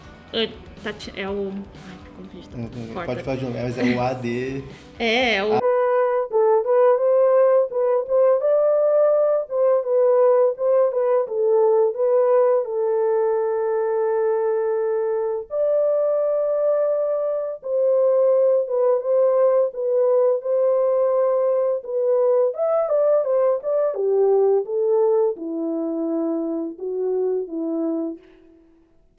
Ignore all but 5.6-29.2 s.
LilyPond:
\new Staff \with { instrumentName = "horn" } { \time 4/4 \tempo 4 = 85 b'4 a'8 b'8 c''4 b'8 c''8 | d''4. c''8 b'4 c''8 b'8 | a'4 b'4 a'2~ | a'2 d''2~ |
d''4 c''4. b'8 c''4 | b'4 c''2 b'4 | e''8 d''8 c''8 d''8 g'4 a'4 | e'2 fis'4 e'4 | }